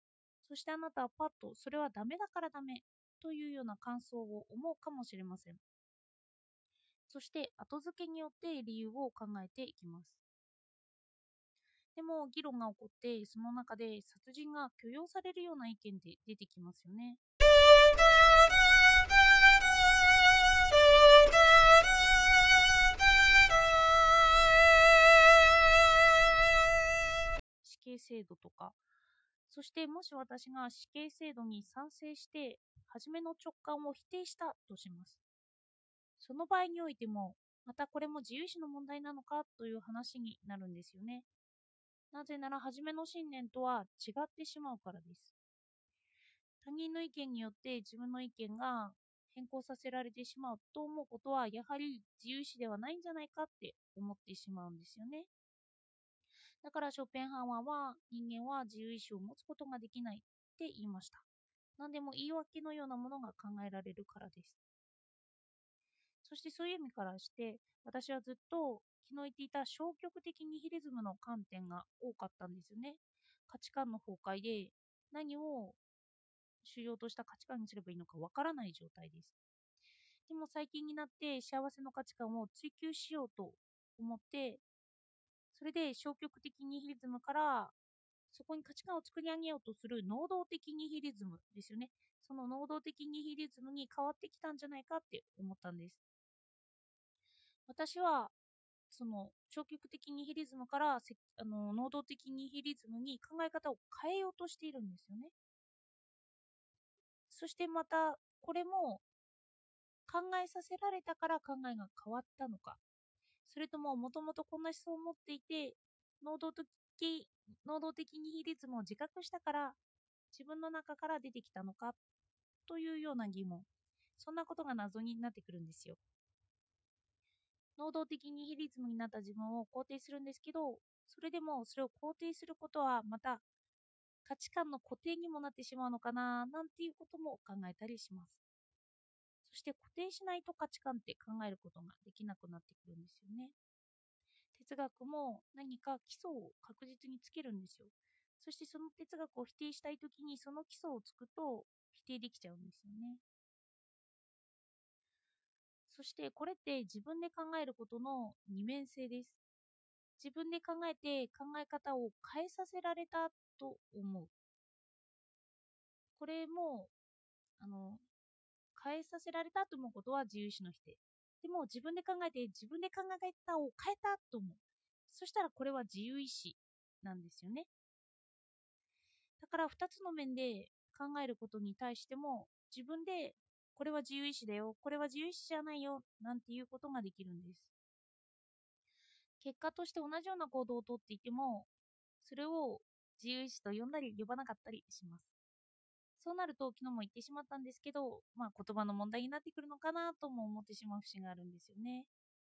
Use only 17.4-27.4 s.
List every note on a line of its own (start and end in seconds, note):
17.40 17.94 D5
17.98 18.49 E5
18.49 19.05 F#5
19.09 19.60 G5
19.60 20.71 F#5
20.71 21.27 D5
21.32 21.83 E5
21.83 22.94 F#5
22.99 23.49 G5
23.49 27.38 E5